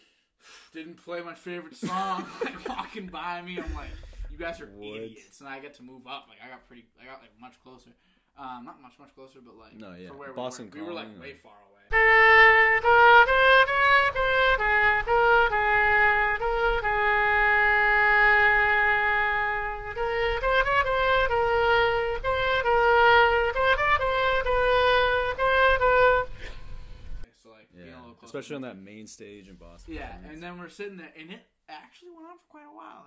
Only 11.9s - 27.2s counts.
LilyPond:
\new Staff \with { instrumentName = "oboe" } { \time 4/4 \tempo 4 = 134 a'2 ais'4 c''4 | cis''4 c''4 gis'4 ais'4 | gis'2 ais'4 gis'4~ | gis'1~ |
gis'2 ais'4 c''8 cis''8 | c''4 ais'2 c''4 | ais'2 c''8 d''8 c''4 | b'2 c''4 b'4 | }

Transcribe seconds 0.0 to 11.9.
didn't play my favorite song. like walking by me, I'm like, you guys are What? idiots. And I get to move up. Like I got pretty. I got like much closer. Um, not much, much closer, but like No, yeah. for where Boston we were. We were like way far away.